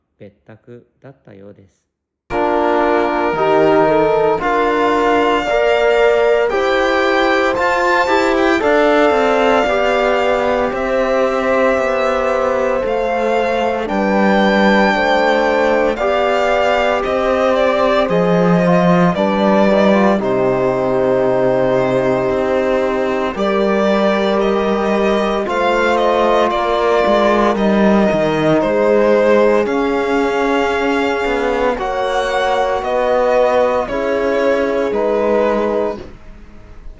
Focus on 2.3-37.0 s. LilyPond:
<<
  \new Staff \with { instrumentName = "violin" } { \time 4/4 \tempo 4 = 57 ais'2 f''2 | g''4 a''8. g''16 f''2 | e''2 f''4 g''4~ | g''4 f''4 dis''8 d''8 dis''4 |
d''4 c''2. | d''4 dis''4 f''8 dis''8 d''4 | dis''4 c''4 f''2 | fis''4 dis''4 cis''4 b'4 | }
  \new Staff \with { instrumentName = "horn" } { \time 4/4 f'4 g'8 a'8 ais'4 d''4 | c''2 d''2 | c''2. b'4 | c''4 d''4 c''2 |
b'4 g'2. | ais'2 c''4 ais'4~ | ais'4 gis'2. | cis''4 b'4 gis'2 | }
  \new Staff \with { instrumentName = "trombone" } { \time 4/4 d'4 dis'4 f'4 ais'4 | g'4 f'8 g'8 a'4 g'4~ | g'2 a'4 d'4~ | d'4 g'2 gis'8 f'8 |
d'8 dis'16 f'16 dis'2. | g'2 f'2 | dis'2 cis'2 | fis'2 e'4 dis'4 | }
  \new Staff \with { instrumentName = "cello" } { \time 4/4 ais4 dis4 d'4 ais4 | e'4 f'8 e'8 d'8 c'8 b4 | c'4 b4 a4 g4 | a4 b4 c'4 f4 |
g4 c2 c'4 | g2 a4 ais8 gis8 | g8 dis8 gis4 cis'4. b8 | ais4 b4 cis'4 gis4 | }
>>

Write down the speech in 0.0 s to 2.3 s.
別宅だったようです。